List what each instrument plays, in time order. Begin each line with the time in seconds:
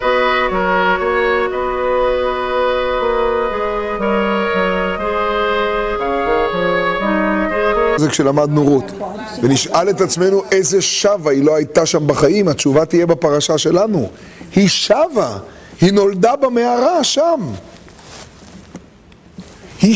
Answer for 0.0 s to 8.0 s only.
0.00 bassoon B3, clarinet F#4, oboe B4, flute D#5
0.48 bassoon F#3, oboe A#4, flute C#5
0.99 bassoon A#3, oboe C#5
1.50 bassoon B3, oboe B4, flute D#5
3.00 bassoon A#3
3.50 bassoon G#3, clarinet G#4
3.98 bassoon G3, clarinet A#4, oboe C#5
4.53 bassoon F#3
4.97 bassoon G#3, clarinet G#4, oboe C5
5.98 bassoon C#3, oboe C#5, flute F5
6.24 bassoon D#3
6.50 bassoon F3, flute C#5
6.99 bassoon G3, clarinet D#4, flute D#5
7.49 bassoon G#3, clarinet G#4, oboe C5
7.73 bassoon A#3, oboe C#5